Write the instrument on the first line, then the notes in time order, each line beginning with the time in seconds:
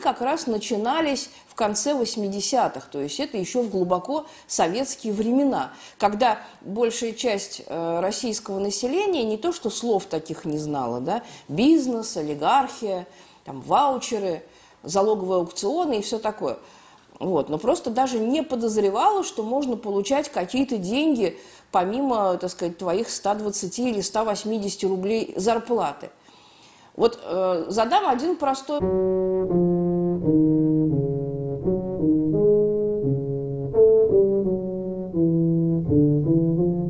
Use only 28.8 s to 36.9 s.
tuba
28.80 F#3
29.49 F3
30.23 D#3
30.90 C#3
31.64 F#3
31.98 D#3
32.32 G#3
33.02 C#3
33.73 A3
34.10 G3
34.43 F#3
35.13 E3
35.88 D3
36.25 E3
36.57 F3